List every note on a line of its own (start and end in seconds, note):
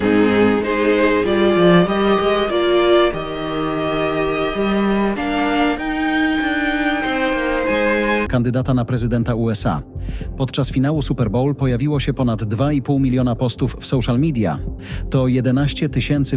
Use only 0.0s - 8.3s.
0.00 0.60 G#2
0.00 0.61 C4
0.00 0.64 D#4
0.00 0.62 G#4
0.60 1.23 G#3
0.60 1.23 D#4
0.60 1.88 G#4
0.60 1.25 C5
1.23 1.55 G3
1.23 1.85 F4
1.23 1.87 D5
1.56 1.86 F3
1.85 2.18 G3
1.85 2.48 G4
1.85 7.01 A#4
1.85 2.50 D#5
2.19 2.49 G#3
2.49 3.12 A#3
2.49 3.11 F4
2.49 3.12 D5
3.11 4.53 D#3
3.11 5.14 G4
3.11 5.16 D#5
4.54 5.17 G3
5.15 5.76 A#3
5.15 5.78 D4
5.15 5.78 F5
5.76 6.39 D#4
5.76 8.26 D#4
5.76 7.65 G5
6.40 7.03 D4
7.01 7.33 C4
7.01 8.26 C5
7.33 7.64 A#3
7.65 8.26 G#3
7.65 8.26 G#5